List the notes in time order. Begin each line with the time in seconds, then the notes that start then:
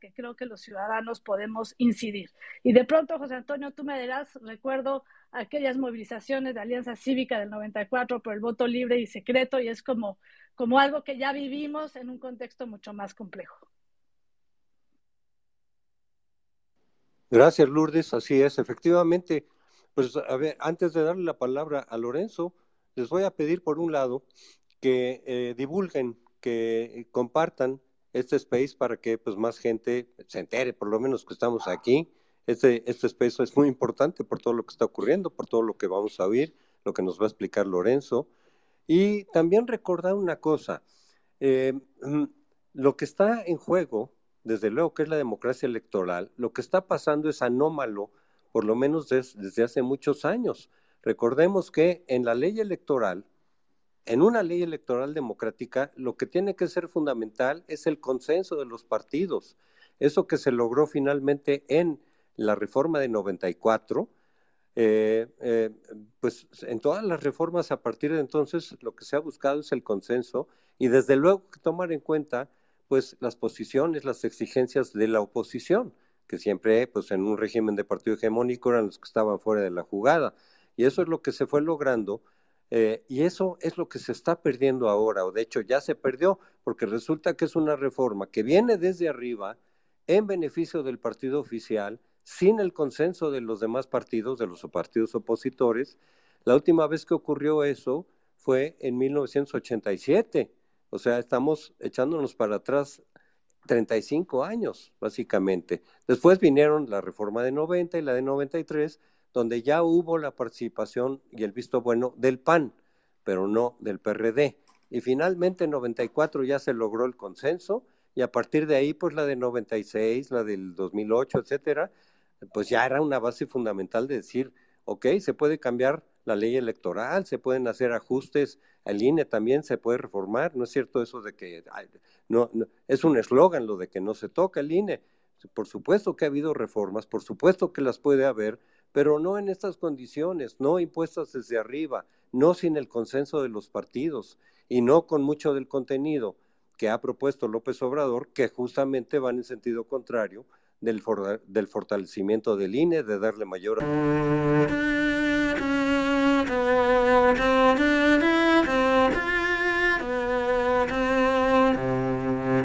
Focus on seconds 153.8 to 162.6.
153.80 D3
154.68 D4
155.58 C#4
156.48 B3
157.37 C4
157.77 D4
158.20 E4
158.66 C4
159.14 F4
160.00 B3
160.89 C4
161.75 C3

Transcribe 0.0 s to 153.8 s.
que creo que los ciudadanos podemos incidir. Y de pronto, José Antonio, tú me dirás, recuerdo aquellas movilizaciones de Alianza Cívica del 94 por el voto libre y secreto, y es como, como algo que ya vivimos en un contexto mucho más complejo. Gracias, Lourdes. Así es, efectivamente. Pues a ver, antes de darle la palabra a Lorenzo, les voy a pedir por un lado que eh, divulguen, que compartan este space para que pues más gente se entere, por lo menos que estamos aquí. Este, este space es muy importante por todo lo que está ocurriendo, por todo lo que vamos a oír, lo que nos va a explicar Lorenzo. Y también recordar una cosa, eh, lo que está en juego desde luego que es la democracia electoral, lo que está pasando es anómalo, por lo menos desde hace muchos años. Recordemos que en la ley electoral, en una ley electoral democrática, lo que tiene que ser fundamental es el consenso de los partidos. Eso que se logró finalmente en la reforma de 94, eh, eh, pues en todas las reformas a partir de entonces lo que se ha buscado es el consenso y desde luego que tomar en cuenta pues las posiciones, las exigencias de la oposición, que siempre pues en un régimen de partido hegemónico eran los que estaban fuera de la jugada. Y eso es lo que se fue logrando eh, y eso es lo que se está perdiendo ahora, o de hecho ya se perdió, porque resulta que es una reforma que viene desde arriba en beneficio del partido oficial, sin el consenso de los demás partidos, de los partidos opositores. La última vez que ocurrió eso fue en 1987 o sea, estamos echándonos para atrás 35 años, básicamente. Después vinieron la reforma de 90 y la de 93, donde ya hubo la participación y el visto bueno del PAN, pero no del PRD. Y finalmente en 94 ya se logró el consenso y a partir de ahí, pues la de 96, la del 2008, etcétera, pues ya era una base fundamental de decir, ok, se puede cambiar la ley electoral, se pueden hacer ajustes, el INE también se puede reformar, no es cierto eso de que no, es un eslogan lo de que no se toca el INE. Por supuesto que ha habido reformas, por supuesto que las puede haber, pero no en estas condiciones, no impuestas desde arriba, no sin el consenso de los partidos y no con mucho del contenido que ha propuesto López Obrador, que justamente van en sentido contrario del, del fortalecimiento del INE, de darle mayor